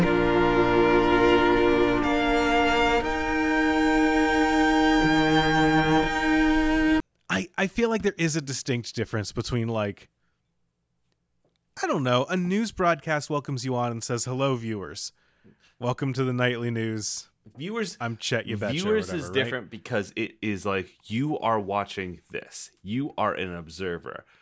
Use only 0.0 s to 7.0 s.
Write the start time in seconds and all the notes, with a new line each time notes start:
0.00 A#2 D4 F4 A#4
2.03 A#3 A#4 F5
3.01 D#4 G5
5.03 D#3
6.03 D#4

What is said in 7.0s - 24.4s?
I I feel like there is a distinct difference between like I don't know, a news broadcast welcomes you on and says, "Hello viewers. Welcome to the nightly news. Viewers, I'm Chet Yabetcha." or viewers whatever, is right? different because it is like you are watching this. You are an observer.